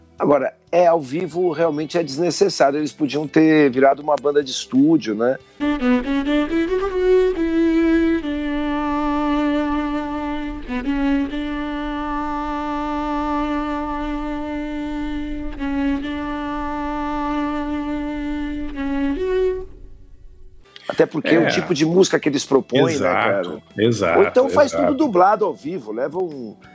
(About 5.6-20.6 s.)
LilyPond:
\new Staff \with { instrumentName = "viola" } { \time 4/4 \tempo 4 = 137 d'8 b8 cis'8 d'8 e'8 fis'16 g'16 fis'4 | e'2 d'2~ | d'2.~ d'8 b8 | cis'4 d'2.~ |
d'1~ | d'2~ d'8. cis'4 d'16~ | d'1~ | d'2 cis'4 fis'4 | }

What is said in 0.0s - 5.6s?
Agora, é ao vivo realmente é desnecessário. Eles podiam ter virado uma banda de estúdio, né?